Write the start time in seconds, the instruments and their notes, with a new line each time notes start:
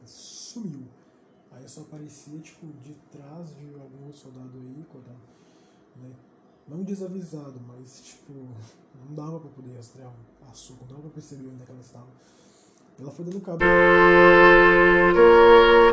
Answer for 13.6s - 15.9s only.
13.60 bassoon F3, clarinet F4, oboe A4, flute C5
15.14 bassoon A#3, oboe A#4, flute C#5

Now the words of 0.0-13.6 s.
Sumiu. Aí só aparecia, tipo, de trás de algum soldado aí, quando, né? Não desavisado, mas tipo, não dava para poder rastrear a açúcar, não dava para perceber onde é que ela estava. Ela foi dando cabo